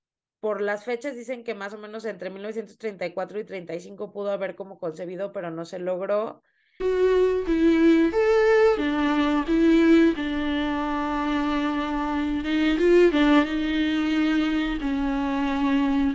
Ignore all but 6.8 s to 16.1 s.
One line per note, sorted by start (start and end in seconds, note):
6.80 7.45 F#4
7.46 8.12 E4
8.12 8.77 A4
8.77 9.44 D4
9.47 10.14 E4
10.15 12.44 D4
12.44 12.78 D#4
12.78 13.12 F4
13.12 13.45 D4
13.45 14.78 D#4
14.80 16.14 C#4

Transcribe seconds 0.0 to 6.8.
por las fechas dicen que más o menos entre 1934 y 35 pudo haber como concebido, pero no se logró.